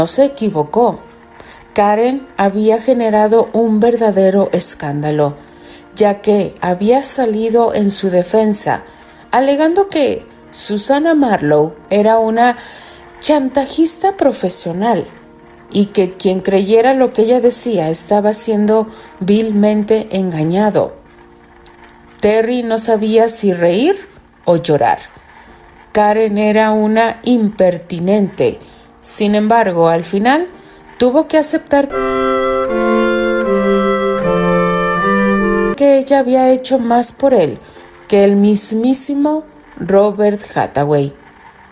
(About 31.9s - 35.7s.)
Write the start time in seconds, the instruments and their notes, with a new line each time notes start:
31.90 double bass C4, clarinet G4, horn C5, oboe E5
32.68 double bass A3, clarinet F4, oboe F5
33.44 double bass G3, clarinet G4, oboe E5
34.21 double bass F3, clarinet A4, oboe D5
35.00 double bass G3, clarinet G4, horn B4
35.38 clarinet F4, horn A4